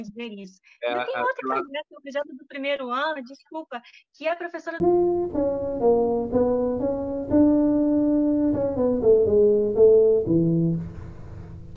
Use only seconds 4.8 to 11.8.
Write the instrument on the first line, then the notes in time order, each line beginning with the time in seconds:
tuba
4.80 F4
5.33 C#4
5.80 A#3
6.32 B3
6.79 C#4
7.30 D4
8.53 C#4
8.76 B3
9.01 A3
9.26 G#3
9.75 A3
10.26 E3